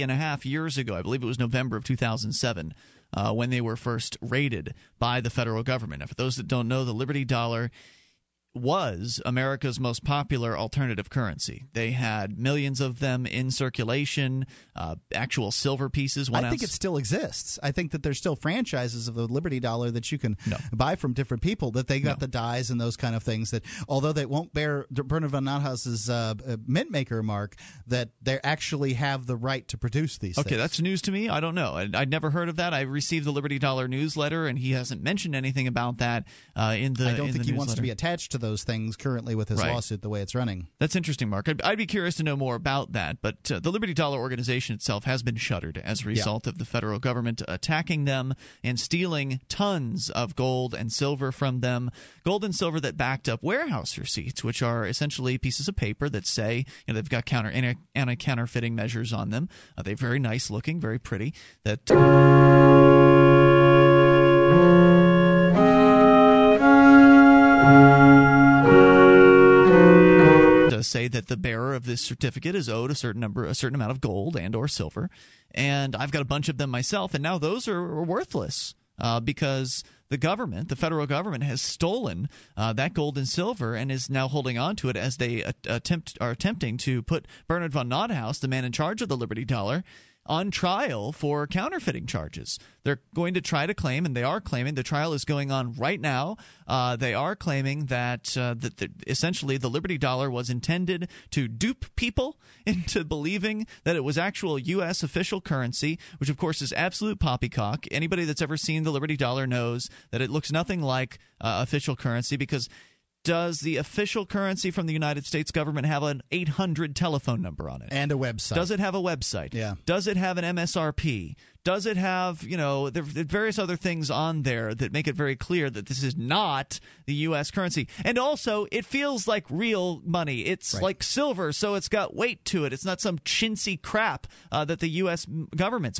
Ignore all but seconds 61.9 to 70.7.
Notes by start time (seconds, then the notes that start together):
61.90 C#3 F4 G#4 C#5
64.51 F3
65.54 G#3 C4 D#5
66.57 C#4 F5
67.62 C#3
68.62 F#3 F#4 A#4
69.68 F3 D#4 B4
70.22 D#3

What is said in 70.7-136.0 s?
uh, say that the bearer of this certificate is owed a certain number, a certain amount of gold and or silver. And I've got a bunch of them myself, and now those are, worthless uh, because the government, the federal government, has stolen uh, that gold and silver and is now holding on to it as they attempt are attempting to put Bernard von Nothaus, the man in charge of the Liberty Dollar, on trial for counterfeiting charges. They're going to try to claim, and they are claiming, the trial is going on right now. Uh, they are claiming that, uh, that, essentially the Liberty Dollar was intended to dupe people into believing that it was actual U.S. official currency, which of course is absolute poppycock. Anybody that's ever seen the Liberty Dollar knows that it looks nothing like uh, official currency because does the official currency from the United States government have an 800 telephone number on it? And a website. Does it have a website? Yeah. Does it have an MSRP? Does it have, you know, there various other things on there that make it very clear that this is not the U.S. currency? And also, it feels like real money. It's Right. like silver, so it's got weight to it. It's not some chintzy crap uh, that the U.S. government's